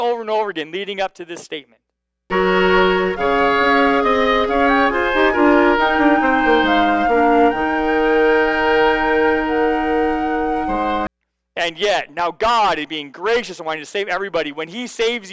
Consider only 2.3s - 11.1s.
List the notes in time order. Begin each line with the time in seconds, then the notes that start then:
2.30 F#3 F#4 A#4 C#5
3.16 C#3 G#4 C#5 F5
3.60 C#4
4.03 C4 D#5
4.48 C#4 C#5 F5
4.68 G5
4.88 F4 C5 G#5
5.13 D#4 G4
5.32 D4 F4 A#4
5.77 D#4 G5
5.98 D4
6.21 C4 C5
6.45 A#3
6.62 G#3 F5
7.07 A#3 D4 A#4
7.50 D#3 D#4 G5
9.46 F#5
10.67 G#3 C5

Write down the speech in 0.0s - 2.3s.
over and over again, leading up to this statement.